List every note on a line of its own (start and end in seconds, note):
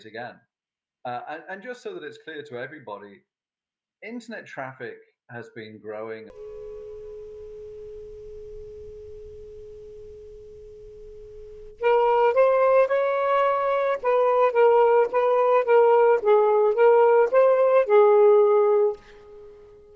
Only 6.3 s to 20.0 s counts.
6.30 11.80 G#4
11.80 12.33 A#4
12.33 12.87 C5
12.87 13.97 C#5
14.02 14.52 B4
14.52 15.07 A#4
15.11 15.64 B4
15.64 16.19 A#4
16.22 16.74 G#4
16.74 17.29 A#4
17.31 17.85 C5
17.85 18.96 G#4